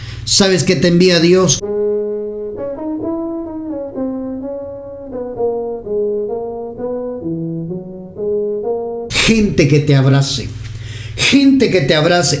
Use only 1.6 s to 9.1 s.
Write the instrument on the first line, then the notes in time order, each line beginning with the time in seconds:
tuba
1.60 G#3
2.57 C#4
2.76 D#4
3.02 E4
3.46 D#4
3.69 C#4
3.95 C4
4.41 C#4
5.12 B3
5.36 A#3
5.84 G#3
6.28 A#3
6.77 B3
7.21 E3
7.68 F#3
8.16 G#3
8.62 A#3